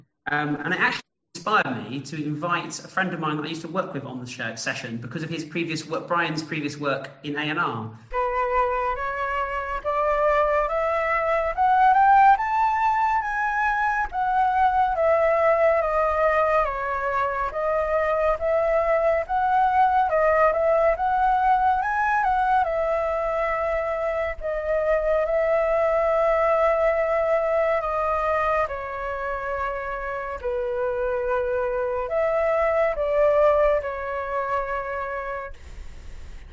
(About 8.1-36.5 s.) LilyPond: \new Staff \with { instrumentName = "flute" } { \time 4/4 \tempo 4 = 70 b'4 cis''4 d''4 e''4 | fis''8 g''8 a''4 gis''4 fis''4 | e''4 dis''4 cis''4 dis''4 | e''4 fis''4 dis''8 e''8 fis''4 |
gis''8 fis''8 e''2 dis''4 | e''2. dis''4 | cis''2 b'2 | e''4 d''4 cis''2 | }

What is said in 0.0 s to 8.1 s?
Um, and it actually inspired me to invite a friend of mine that I used to work with on the show session because of his previous work, Brian's previous work in A and R.